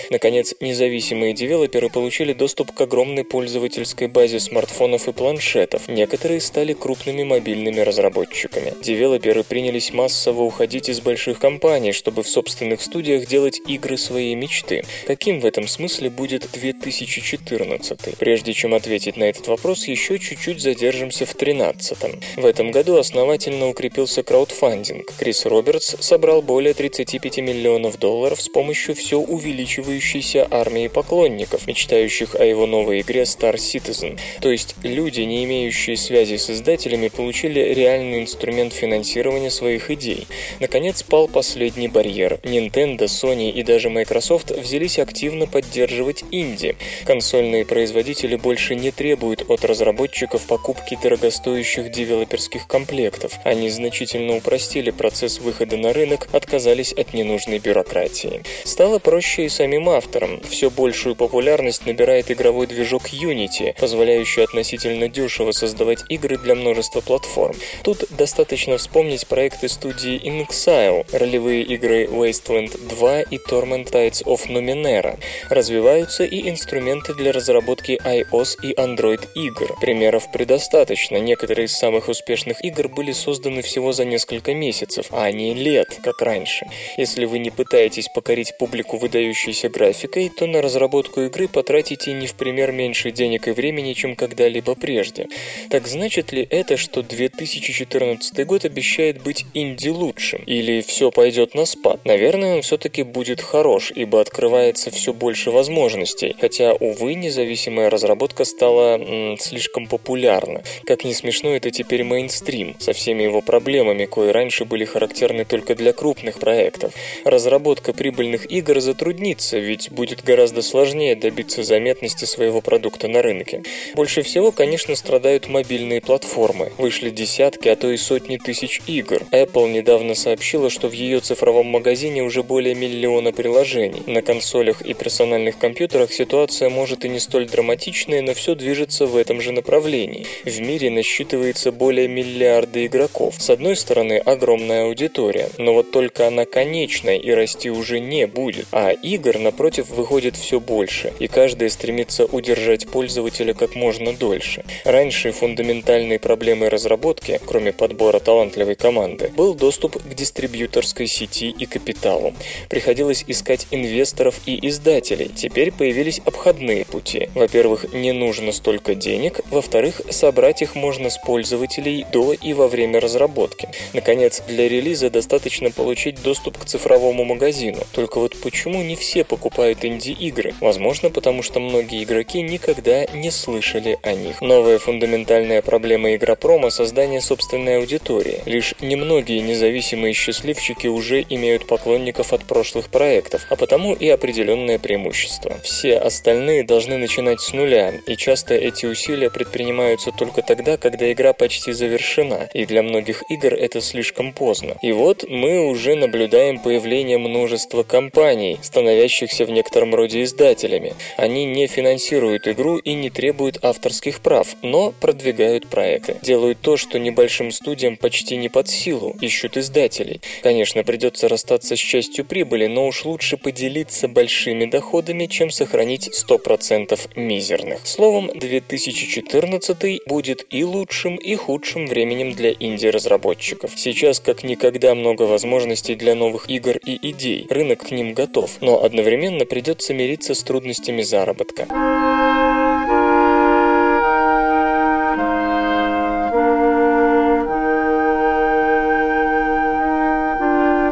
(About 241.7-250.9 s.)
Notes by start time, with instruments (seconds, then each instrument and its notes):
241.70 bassoon C4, clarinet D#4, oboe C5, flute G#5
242.86 bassoon D4, clarinet F4, oboe A#4
244.00 clarinet D#4, bassoon D#4, flute G5
245.16 bassoon G#3, oboe C5, flute F5
246.30 bassoon A#3, clarinet D4, oboe A#4
247.45 bassoon D#3, clarinet D#4, flute G5
249.78 bassoon D#4
250.37 bassoon D4, clarinet F4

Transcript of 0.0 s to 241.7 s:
Наконец, независимые девелоперы получили доступ к огромной пользовательской базе смартфонов и планшетов. Некоторые стали крупными мобильными разработчиками. Девелоперы принялись массово уходить из больших компаний, чтобы в собственных студиях делать делать игры своей мечты. Каким в этом смысле будет 2014? Прежде чем ответить на этот вопрос, еще чуть-чуть задержимся в 2013. В этом году основательно укрепился краудфандинг. Крис Робертс собрал более 35 миллионов долларов с помощью все увеличивающейся армии поклонников, мечтающих о его новой игре Star Citizen. То есть люди, не имеющие связи с издателями, получили реальный инструмент финансирования своих идей. Наконец пал последний барьер. Nintendo, Sony Sony и даже Microsoft взялись активно поддерживать инди. Консольные производители больше не требуют от разработчиков покупки дорогостоящих девелоперских комплектов. Они значительно упростили процесс выхода на рынок, отказались от ненужной бюрократии. Стало проще и самим авторам. Все большую популярность набирает игровой движок Unity, позволяющий относительно дешево создавать игры для множества платформ. Тут достаточно вспомнить проекты студии InXile, ролевые игры Wasteland 2 и Torment Tides of Numenera. Развиваются и инструменты для разработки iOS и Android игр. Примеров предостаточно. Некоторые из самых успешных игр были созданы всего за несколько месяцев, а не лет, как раньше. Если вы не пытаетесь покорить публику выдающейся графикой, то на разработку игры потратите не в пример меньше денег и времени, чем когда-либо прежде. Так значит ли это, что 2014 год обещает быть инди лучшим? Или все пойдет на спад? Наверное, он все-таки будет хорош, ибо открывается все больше возможностей, хотя, увы, независимая разработка стала м, слишком популярна. Как ни смешно, это теперь мейнстрим, со всеми его проблемами, кои раньше были характерны только для крупных проектов. Разработка прибыльных игр затруднится, ведь будет гораздо сложнее добиться заметности своего продукта на рынке. Больше всего, конечно, страдают мобильные платформы. Вышли десятки, а то и сотни тысяч игр. Apple недавно сообщила, что в ее цифровом магазине уже более миллиона миллиона приложений. На консолях и персональных компьютерах ситуация может и не столь драматичная, но все движется в этом же направлении. В мире насчитывается более миллиарда игроков. С одной стороны, огромная аудитория, но вот только она конечная и расти уже не будет. А игр, напротив, выходит все больше, и каждая стремится удержать пользователя как можно дольше. Раньше фундаментальной проблемой разработки, кроме подбора талантливой команды, был доступ к дистрибьюторской сети и капиталу. Приходилось приходилось искать инвесторов и издателей. Теперь появились обходные пути. Во-первых, не нужно столько денег. Во-вторых, собрать их можно с пользователей до и во время разработки. Наконец, для релиза достаточно получить доступ к цифровому магазину. Только вот почему не все покупают инди-игры? Возможно, потому что многие игроки никогда не слышали о них. Новая фундаментальная проблема игропрома– создание собственной аудитории. Лишь немногие независимые счастливчики уже имеют поклонников от прошлых проектов, а потому и определенное преимущество. Все остальные должны начинать с нуля, и часто эти усилия предпринимаются только тогда, когда игра почти завершена, и для многих игр это слишком поздно. И вот мы уже наблюдаем появление множества компаний, становящихся в некотором роде издателями. Они не финансируют игру и не требуют авторских прав, но продвигают проекты. Делают то, что небольшим студиям почти не под силу, ищут издателей. Конечно, придется расстаться с частью прибыли, но уж лучше поделиться большими доходами, чем сохранить 100% мизерных. Словом, 2014 будет и лучшим, и худшим временем для инди-разработчиков. Сейчас как никогда много возможностей для новых игр и идей. Рынок к ним готов, но одновременно придется мириться с трудностями заработка.